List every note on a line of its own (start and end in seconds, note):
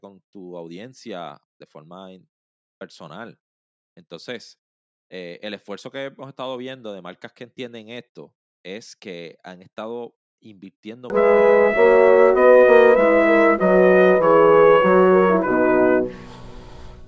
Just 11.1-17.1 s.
11.10 11.73 G#3
11.10 11.72 G#4
11.10 11.72 B4
11.10 12.35 E5
11.72 12.34 A#3
11.72 12.96 F#4
11.72 12.36 C#5
12.34 12.65 B3
12.34 13.26 B4
12.34 12.95 D#5
12.67 12.96 A#3
12.95 13.58 G#3
12.95 13.58 E4
12.95 13.57 E5
13.26 13.57 A#4
13.58 14.19 F#3
13.58 14.20 F#4
13.58 15.11 B4
13.58 14.21 D#5
14.19 14.81 E3
14.19 14.80 G#4
14.19 15.42 C#5
14.80 15.45 F#3
14.80 15.27 F#4
15.11 15.42 A#4
15.29 15.45 E4
15.42 16.08 B2
15.42 16.07 D#4
15.42 16.07 F#4
15.42 16.03 B4